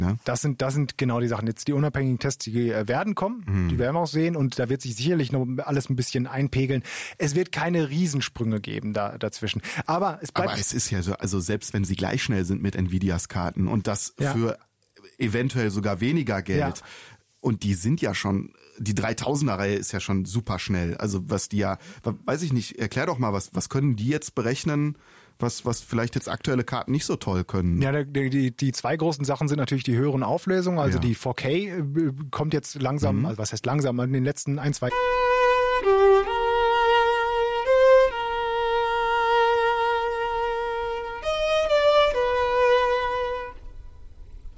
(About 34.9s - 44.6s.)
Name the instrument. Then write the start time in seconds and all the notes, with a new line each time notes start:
violin
34.90 B4
35.83 G4
36.26 A#4
37.65 C5
38.11 A#4
41.22 D#5
41.68 D5
42.14 B4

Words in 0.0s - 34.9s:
Ne? das, sind, das sind genau die Sachen. Jetzt die unabhängigen Tests, die äh, werden kommen, Mhm. die werden wir auch sehen und da wird sich sicherlich noch alles ein bisschen einpegeln. Es wird keine Riesensprünge geben da, dazwischen. Aber es bleibt. Aber es ist ja so, also selbst wenn sie gleich schnell sind mit Nvidias Karten und das Ja. für eventuell sogar weniger Geld. Ja. Und die sind ja schon, die 3000er Reihe ist ja schon super schnell. Also was die ja, weiß ich nicht, erklär doch mal, was, was können die jetzt berechnen, was, was vielleicht jetzt aktuelle Karten nicht so toll können? Ja, die, die, die zwei großen Sachen sind natürlich die höheren Auflösungen. Also Ja. die 4K äh, kommt jetzt langsam, also was heißt langsam, in den letzten ein, zwei